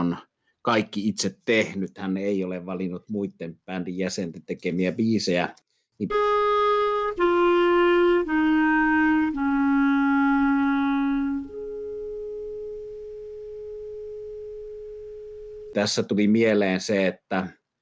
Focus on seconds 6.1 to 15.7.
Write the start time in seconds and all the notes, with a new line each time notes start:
6.10 G#4
7.17 F4
8.24 D#4
9.32 C#4
11.45 G#4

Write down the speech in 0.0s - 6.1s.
on kaikki itse tehnyt. Hän ei ole valinnut muiden bändin jäsenten tekemiä biisejä. Niin